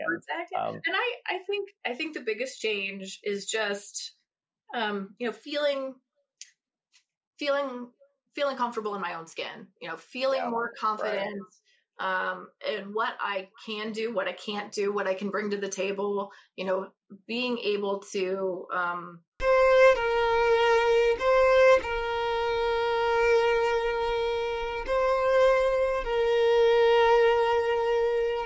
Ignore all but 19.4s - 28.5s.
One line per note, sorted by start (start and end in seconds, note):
19.40 19.95 C5
19.95 21.16 A#4
21.19 21.79 C5
21.82 24.85 A#4
24.86 26.04 C5
26.04 28.46 A#4